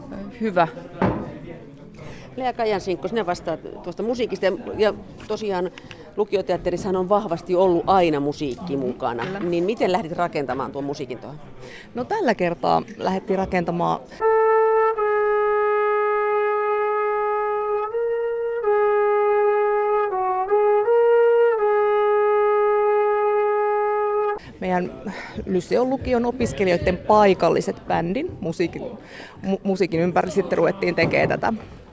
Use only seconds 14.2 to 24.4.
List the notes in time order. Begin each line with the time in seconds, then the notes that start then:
14.20 A4
14.96 G#4
17.90 A#4
18.62 G#4
20.10 F#4
20.48 G#4
20.84 A#4
21.58 G#4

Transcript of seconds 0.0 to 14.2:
hyvä. Lea Kajansinkko, sinä vastaat tuosta musiikista. Ja tosiaan lukioteatterissahan on vahvasti ollut aina musiikki mukana. Kyllä. Niin miten lähdit rakentamaan tuon musiikin tuohon? No tällä kertaa lähdettiin rakentamaan